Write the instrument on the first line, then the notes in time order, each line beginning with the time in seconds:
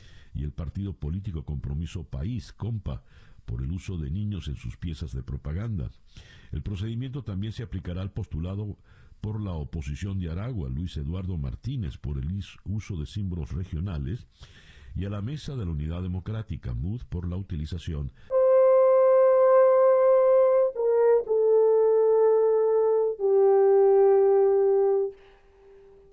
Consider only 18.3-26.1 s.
horn
18.30 C5
20.75 A#4
21.26 A4
23.19 G4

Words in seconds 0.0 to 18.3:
y el partido político Compromiso País, COMPA, por el uso de niños en sus piezas de propaganda. El procedimiento también se aplicará al postulado por la oposición de Aragua, Luis Eduardo Martínez, por el uso de símbolos regionales, y a la mesa de la Unidad Democrática, MUD, por la utilización